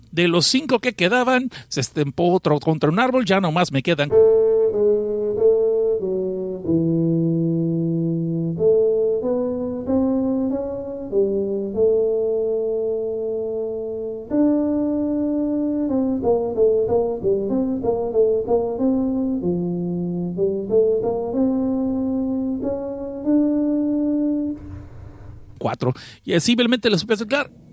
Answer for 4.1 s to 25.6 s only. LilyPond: \new Staff \with { instrumentName = "tuba" } { \time 4/4 \tempo 4 = 94 a4 gis4 a4 fis4 | e2. a4 | b4 c'4 cis'4 g4 | a1 |
d'2~ d'8 c'8 ais8 a8 | ais8 g8 c'8 ais8 a8 ais8 c'4 | f4. g8 a8 ais8 c'4~ | c'4 cis'4 d'2 | }